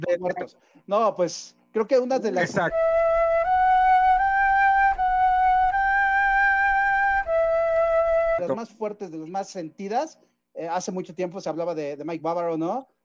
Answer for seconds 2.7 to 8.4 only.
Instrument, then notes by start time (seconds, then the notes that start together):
flute
2.70 E5
3.44 F#5
4.18 G5
4.96 F#5
5.71 G5
7.25 E5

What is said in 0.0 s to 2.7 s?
no, pues creo que una de las,